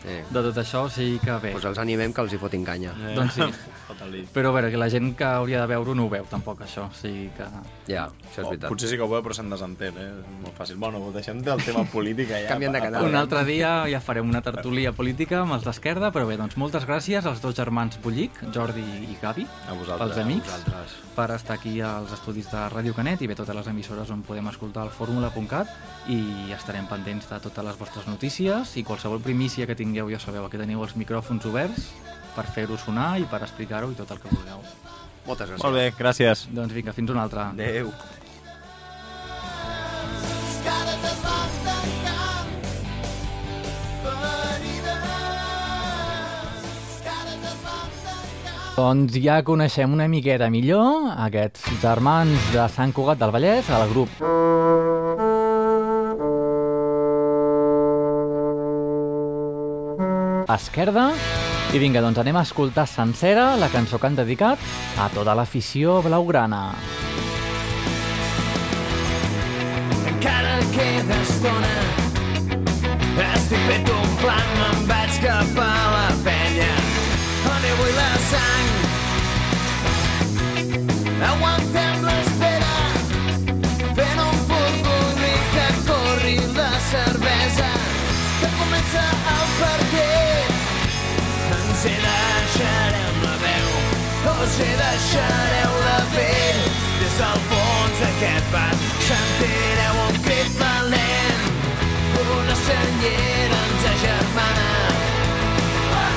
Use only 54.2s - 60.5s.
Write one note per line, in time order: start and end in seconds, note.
54.20 55.16 E3
55.16 56.14 A3
56.18 59.97 D3
59.97 60.46 F#3